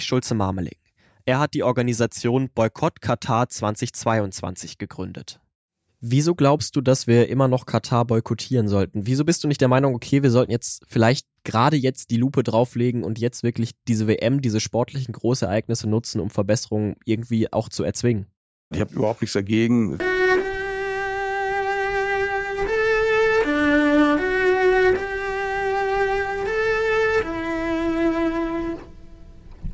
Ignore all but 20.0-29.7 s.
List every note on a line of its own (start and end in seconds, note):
20.00 20.38 F#4
20.38 22.66 G4
22.66 23.42 A4
23.43 24.18 D4
24.18 24.94 F#4
24.95 26.46 G4
26.46 27.22 A4
27.22 28.74 E4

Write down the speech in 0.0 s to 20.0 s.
Schulze-Marmeling. Er hat die Organisation Boykott Katar 2022 gegründet. Wieso glaubst du, dass wir immer noch Katar boykottieren sollten? Wieso bist du nicht der Meinung, okay, wir sollten jetzt vielleicht gerade jetzt die Lupe drauflegen und jetzt wirklich diese WM, diese sportlichen Großereignisse nutzen, um Verbesserungen irgendwie auch zu erzwingen? Ich habe überhaupt nichts dagegen.